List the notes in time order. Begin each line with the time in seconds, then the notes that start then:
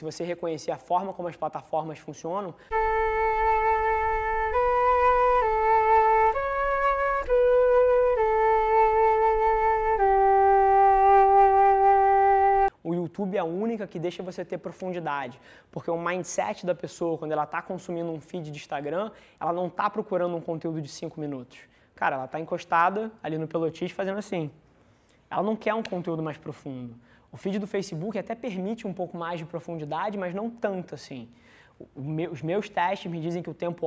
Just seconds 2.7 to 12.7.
2.71 A4
4.52 B4
5.41 A4
6.33 C#5
7.27 B4
8.16 A4
9.98 G4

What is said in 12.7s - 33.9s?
o YouTube é a única que deixa você ter profundidade. Porque o mindset da pessoa, quando ela está consumindo um feed de Instagram, ela não está procurando um conteúdo de 5 minutos. Cara, ela está encostada ali no pelotis fazendo assim. Ela não quer um conteúdo mais profundo. O feed do Facebook até permite um pouco mais de profundidade, mas não tanto assim os meus testes me dizem que o tempo